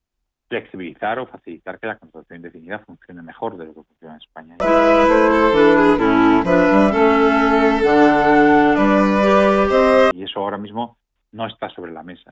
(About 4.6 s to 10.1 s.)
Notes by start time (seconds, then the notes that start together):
4.60 G#3 E4 B4 E5
5.07 A3 C5
5.31 A4
5.51 E3 D4 B4
5.77 G#4
5.97 A2 C#4 E4 A4
6.44 F3 D4 B4 E5
6.71 G3
6.90 A3 C#4 A4
7.82 D3 D4 F#5
8.74 G3 B4 D5
9.22 G4
9.69 C4 C5 D#5